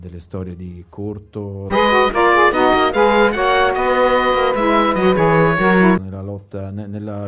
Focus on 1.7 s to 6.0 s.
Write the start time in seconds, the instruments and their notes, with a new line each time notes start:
1.70 cello G#3, saxophone G#4 B4, oboe D#5
1.89 saxophone F#4
2.11 cello A#3, saxophone F4 A#4, oboe D5
2.33 saxophone G#4
2.51 cello B3, saxophone D#4 F#4, oboe D#5
2.74 cello A#3
2.93 cello G#3, saxophone G#4 B4, oboe F5
3.31 cello A#3, saxophone F#4 C#5, oboe F#5
3.74 cello B3, saxophone B4, oboe D#5
4.33 cello A#3
4.54 cello G#3, saxophone E4, oboe E5
4.94 cello F#3, saxophone F#4, oboe D#5
5.14 cello E3, saxophone G#4, oboe C#5
5.57 cello F#3, saxophone F#4 A#4
5.78 saxophone E4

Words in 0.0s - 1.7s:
delle storie di Corto